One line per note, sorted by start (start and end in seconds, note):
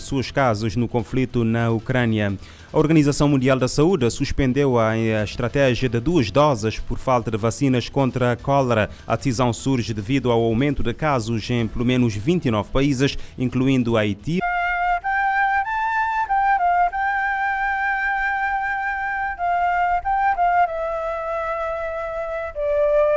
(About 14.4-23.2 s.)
14.40 15.01 F5
15.02 15.64 G5
15.64 16.26 A5
16.28 16.58 G5
16.58 16.89 F5
16.91 19.37 G5
19.37 20.00 F5
20.04 20.35 G5
20.36 20.66 F5
20.66 22.54 E5
22.54 23.16 D5